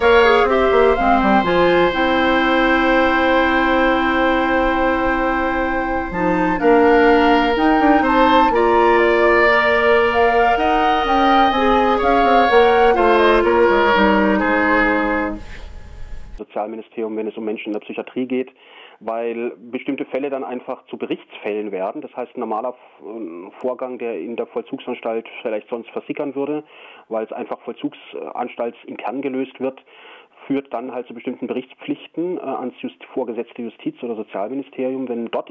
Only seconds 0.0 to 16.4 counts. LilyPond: <<
  \new Staff \with { instrumentName = "flute" } { \time 4/4 \tempo 4 = 125 f''4 e''4 f''8 g''8 gis''4 | g''1~ | g''1~ | g''8. a''4 f''2 g''16~ |
g''8. a''4 ais''4 d''4~ d''16~ | d''4 f''4 fis''4 g''4 | gis''4 f''4 fis''4 f''8 dis''8 | cis''2 c''2 | }
  \new Staff \with { instrumentName = "oboe" } { \time 4/4 cis''4 c''2.~ | c''1~ | c''1~ | c''4.~ c''16 ais'2~ ais'16~ |
ais'8. c''4 d''2~ d''16~ | d''2 dis''2~ | dis''4 cis''2 c''4 | ais'2 gis'2 | }
  \new Staff \with { instrumentName = "clarinet" } { \time 4/4 ais'8 gis'8 g'4 c'4 f'4 | e'1~ | e'1~ | e'8. dis'4 d'2 dis'16~ |
dis'4.~ dis'16 f'2 ais'16~ | ais'1 | gis'2 ais'4 f'4~ | f'4 dis'2. | }
  \new Staff \with { instrumentName = "bassoon" } { \time 4/4 ais4 c'8 ais8 gis8 g8 f4 | c'1~ | c'1~ | c'8. f4 ais2 dis'16~ |
dis'16 d'8 c'4 ais2~ ais16~ | ais2 dis'4 cis'4 | c'4 cis'8 c'8 ais4 a4 | ais8 gis8 g4 gis2 | }
>>